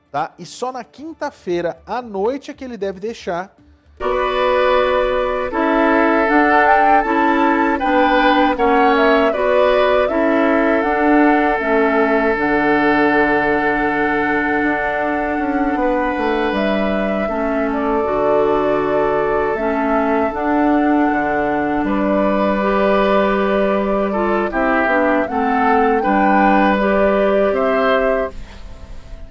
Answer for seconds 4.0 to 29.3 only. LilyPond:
<<
  \new Staff \with { instrumentName = "flute" } { \time 4/4 \tempo 4 = 79 d''2 e''4 fis''8 g''8 | a''4 g''4 fis''8 e''8 d''4 | e''4 fis''4 e''4 fis''4~ | fis''1~ |
fis''8 e''4. d''2~ | d''8 e''4 fis''2 d''8~ | d''2. e''4 | fis''4 g''4 d''4 e''4 | }
  \new Staff \with { instrumentName = "oboe" } { \time 4/4 b'2 a'2~ | a'4 b'4 cis''4 b'4 | a'1~ | a'2.~ a'8 b'8~ |
b'4. a'2~ a'8~ | a'2.~ a'8 b'8~ | b'2~ b'8 a'8 g'4 | a'4 b'2 c''4 | }
  \new Staff \with { instrumentName = "clarinet" } { \time 4/4 fis'2 e'4 d'4 | e'4 d'4 cis'4 fis'4 | e'4 d'4 cis'4 d'4~ | d'1~ |
d'4. cis'4 fis'4.~ | fis'8 cis'4 d'2~ d'8~ | d'8 g'2 f'8 e'8 d'8 | c'4 d'4 g'2 | }
  \new Staff \with { instrumentName = "bassoon" } { \time 4/4 b2 cis'4 d'4 | cis'4 b4 ais4 b4 | cis'4 d'4 a4 d4~ | d2 d'4 cis'8 b8 |
a8 g4 a4 d4.~ | d8 a4 d'4 d4 g8~ | g2. c'8 b8 | a4 g2 c'4 | }
>>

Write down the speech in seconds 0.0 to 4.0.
tá? E só na quinta-feira à noite é que ele deve deixar